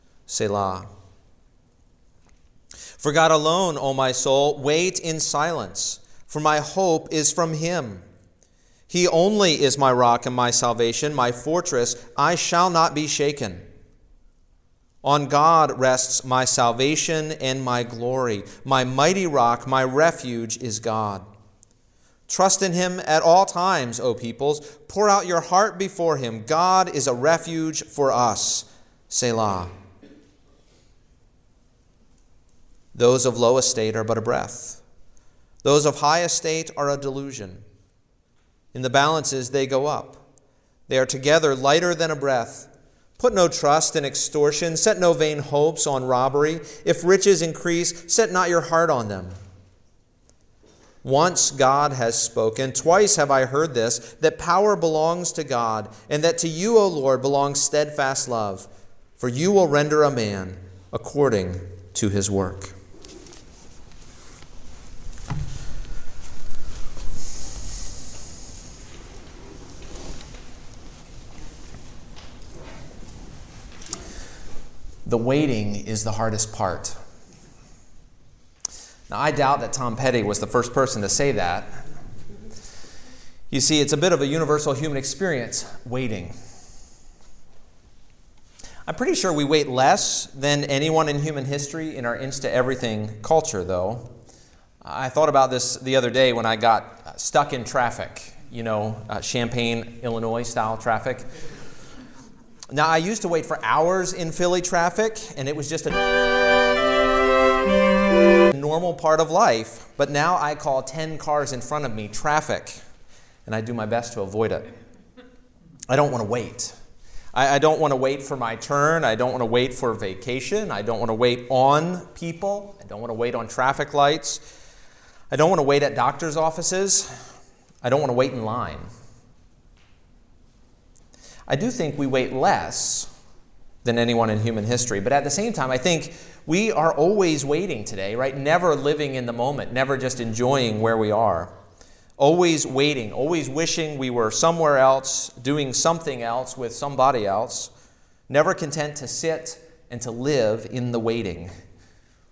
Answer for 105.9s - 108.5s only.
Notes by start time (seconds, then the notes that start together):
105.90 B3 G4 D5 G5
106.75 C4 E5
107.24 C5
107.64 G3 D5
108.09 F4 B4